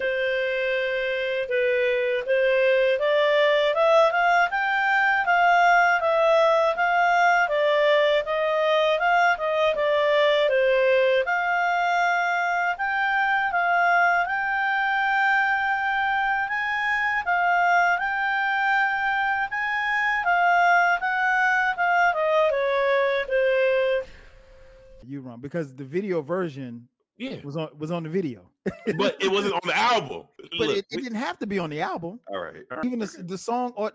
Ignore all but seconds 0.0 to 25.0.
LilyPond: \new Staff \with { instrumentName = "clarinet" } { \time 4/4 \tempo 4 = 80 c''2 b'4 c''4 | d''4 e''8 f''8 g''4 f''4 | e''4 f''4 d''4 dis''4 | f''8 dis''8 d''4 c''4 f''4~ |
f''4 g''4 f''4 g''4~ | g''2 gis''4 f''4 | g''2 gis''4 f''4 | fis''4 f''8 dis''8 cis''4 c''4 | }